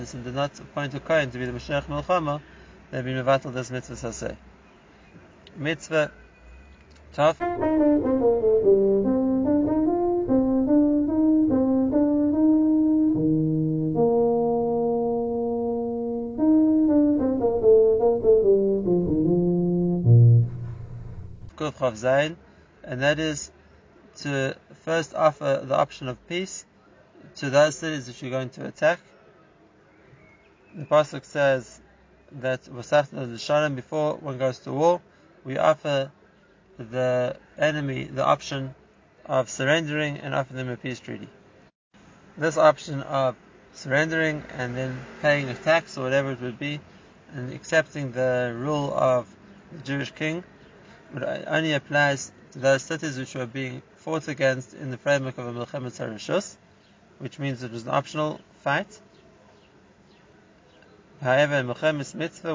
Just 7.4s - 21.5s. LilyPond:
\new Staff \with { instrumentName = "tuba" } { \time 4/4 \tempo 4 = 147 f'8 dis'8 d'8 c'8 ais8 a8 g4 | c'4 d'8 dis'8 f'4 c'4 | d'4 dis'4 c'4 d'4 | dis'2 dis2 |
ais1~ | ais2 dis'4~ dis'16 d'8. | c'8 ais8 a4 ais8 a8 g4 | f8 dis8 f2 ais,4 | }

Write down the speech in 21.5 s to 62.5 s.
Kuf Chav Zayin, and that is to first offer the option of peace to those cities which you're going to attack. The Pasuk says that the Shalom before one goes to war, we offer the enemy the option of surrendering and offer them a peace treaty this option of surrendering and then paying a tax or whatever it would be and accepting the rule of the Jewish king would only applies to those cities which were being fought against in the framework of a Milchemet Harishus, which means it was an optional fight. However, in Milchemet Mitzvah,